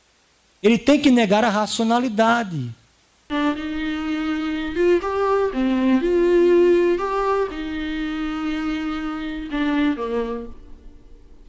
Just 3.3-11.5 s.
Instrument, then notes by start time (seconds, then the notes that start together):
viola
3.30 D4
3.55 D#4
4.75 F4
5.01 G4
5.53 C4
6.01 F4
6.98 G4
7.50 D#4
9.51 D4
9.96 A#3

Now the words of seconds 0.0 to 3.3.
Ele tem que negar a racionalidade.